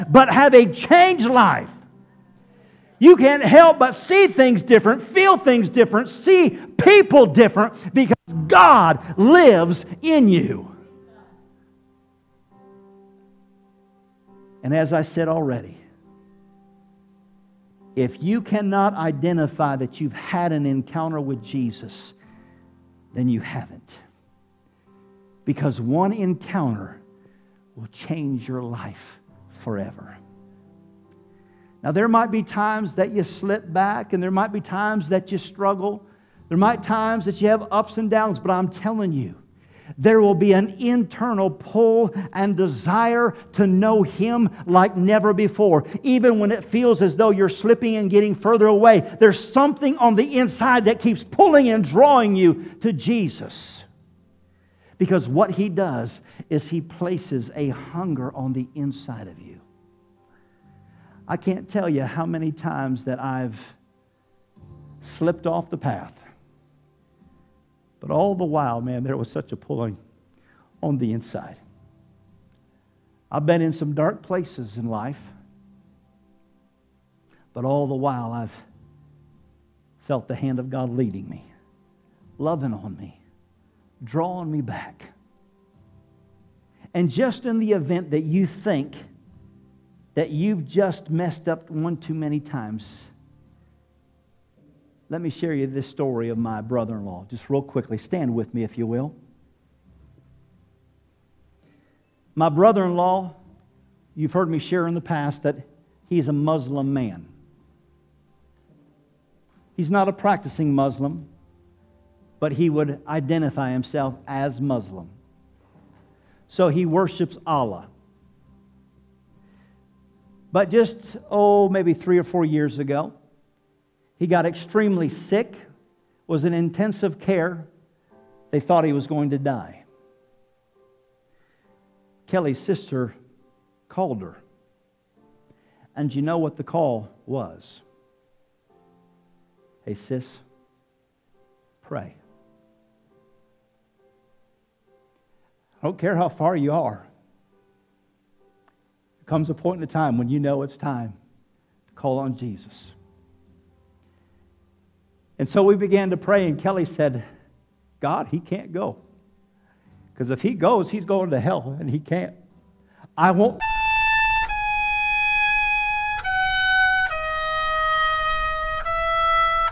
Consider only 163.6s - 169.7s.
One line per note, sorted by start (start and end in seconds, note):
163.60 164.47 A5
164.48 166.22 G#5
166.23 167.09 F#5
167.09 168.83 D#5
168.84 169.71 E5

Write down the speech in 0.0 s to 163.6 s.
but have a changed life. You can't help but see things different, feel things different, see people different because God lives in you. And as I said already, if you cannot identify that you've had an encounter with Jesus, then you haven't. Because one encounter will change your life forever. Now, there might be times that you slip back, and there might be times that you struggle. There might times that you have ups and downs, but I'm telling you, there will be an internal pull and desire to know Him like never before. Even when it feels as though you're slipping and getting further away, there's something on the inside that keeps pulling and drawing you to Jesus. Because what He does is He places a hunger on the inside of you. I can't tell you how many times that I've slipped off the path. But all the while, man, there was such a pulling on the inside. I've been in some dark places in life, but all the while I've felt the hand of God leading me, loving on me, drawing me back. And just in the event that you think that you've just messed up one too many times. Let me share you this story of my brother in law, just real quickly. Stand with me, if you will. My brother in law, you've heard me share in the past that he's a Muslim man. He's not a practicing Muslim, but he would identify himself as Muslim. So he worships Allah. But just, oh, maybe three or four years ago, he got extremely sick, was in intensive care. They thought he was going to die. Kelly's sister called her. And you know what the call was? Hey, sis, pray. I don't care how far you are There comes a point in the time when you know it's time to call on Jesus. And so we began to pray, and Kelly said, God, he can't go. Because if he goes, he's going to hell, and he can't. I won't